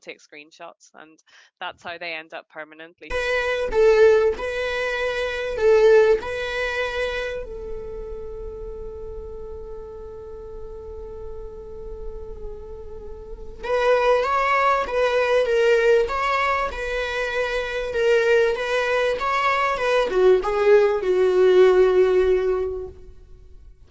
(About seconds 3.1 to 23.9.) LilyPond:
\new Staff \with { instrumentName = "viola" } { \time 4/4 \tempo 4 = 97 b'4 a'4 b'2 | a'4 b'2 a'4~ | a'1~ | a'1~ |
a'4 b'4 cis''4 b'4 | ais'4 cis''4 b'2 | ais'4 b'4 cis''4 b'8 fis'8 | gis'4 fis'2. | }